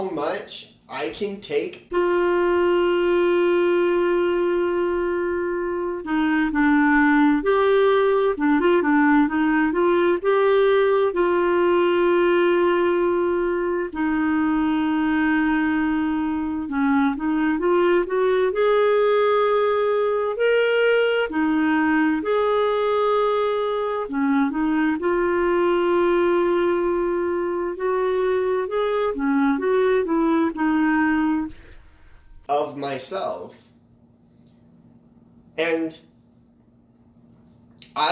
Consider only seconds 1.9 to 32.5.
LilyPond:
\new Staff \with { instrumentName = "clarinet" } { \time 4/4 \tempo 4 = 65 f'1~ | f'8 dis'8 d'4 g'4 d'16 f'16 d'8 | dis'8 f'8 g'4 f'2~ | f'4 dis'2. |
cis'8 dis'8 f'8 fis'8 gis'2 | ais'4 dis'4 gis'2 | cis'8 dis'8 f'2. | fis'4 gis'8 cis'8 fis'8 e'8 dis'4 | }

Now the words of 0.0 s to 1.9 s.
much I can take